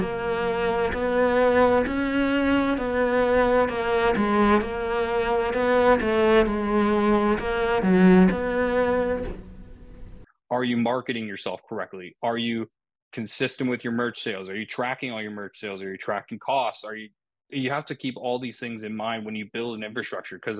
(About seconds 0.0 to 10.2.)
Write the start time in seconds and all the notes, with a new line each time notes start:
0.00 A#3
0.93 B3
1.86 C#4
2.77 B3
3.68 A#3
4.16 G#3
4.61 A#3
5.53 B3
6.00 A3
6.46 G#3
7.38 A#3
7.82 F#3
8.31 B3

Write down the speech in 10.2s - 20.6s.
Are you marketing yourself correctly? Are you consistent with your merch sales? Are you tracking all your merch sales? Are you tracking costs? Are you you have to keep all these things in mind when you build an infrastructure because